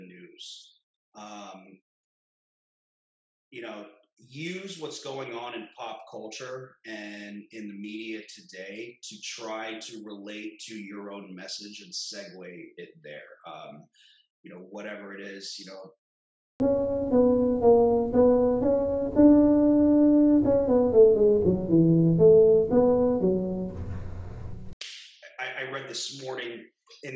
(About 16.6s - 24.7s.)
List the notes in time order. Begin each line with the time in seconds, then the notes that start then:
16.60 C#4
17.11 B3
17.61 A#3
18.13 B3
18.61 C#4
19.15 D4
20.44 C#4
20.67 B3
20.92 A3
21.15 G#3
21.44 F#3
21.68 E3
22.18 A3
22.70 B3
23.20 F#3